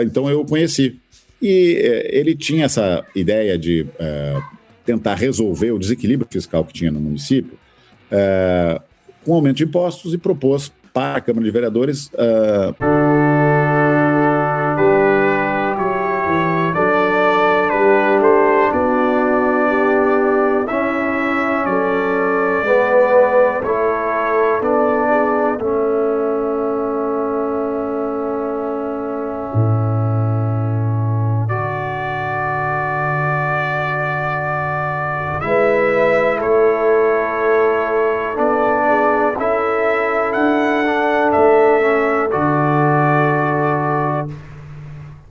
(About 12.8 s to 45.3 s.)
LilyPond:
<<
  \new Staff \with { instrumentName = "trumpet" } { \time 4/4 \tempo 4 = 61 a'2 b'4 cis''4 | d''4 b'8 c''8 d''2 | e''4 d''2 cis''4 | d''4 e''2.~ |
e''2. d''4~ | d''2. e''4 | cis''2 d''4 e''4 | fis''4 e''4 d''2 | }
  \new Staff \with { instrumentName = "horn" } { \time 4/4 fis'2 g'2 | a'4 g'4 fis'4 g'4 | e'4 a'4 b'4 a'4~ | a'8 gis'8 a'2.~ |
a'1~ | a'2. b'4 | a'2~ a'8 gis'8 a'4~ | a'1 | }
  \new Staff \with { instrumentName = "trombone" } { \time 4/4 d'2. e'4 | d'1 | cis'2 b4 e'4 | d'4 cis'2.~ |
cis'2. fis'4~ | fis'2. e'4~ | e'2 d'4 e'4~ | e'8 d'4 cis'8 fis'2 | }
  \new Staff \with { instrumentName = "tuba" } { \time 4/4 d2 g4 fis8 e8 | fis4 g8 a8 b2 | cis'4 fis4 gis4 a4 | b4 a2.~ |
a4 a,2 d4~ | d2. gis4 | a2 b4 cis'4 | d'4 a4 d2 | }
>>